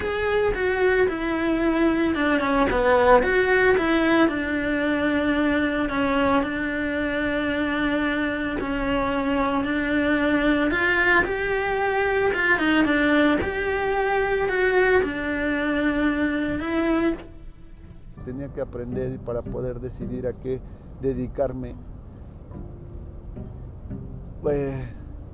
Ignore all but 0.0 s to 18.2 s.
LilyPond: \new Staff \with { instrumentName = "cello" } { \time 4/4 \tempo 4 = 112 gis'4 fis'4 e'2 | d'8 cis'8 b4 fis'4 e'4 | d'2. cis'4 | d'1 |
cis'2 d'2 | f'4 g'2 f'8 dis'8 | d'4 g'2 fis'4 | d'2. e'4 | }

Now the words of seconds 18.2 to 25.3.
tenía que aprender para poder decidir a qué dedicarme, pues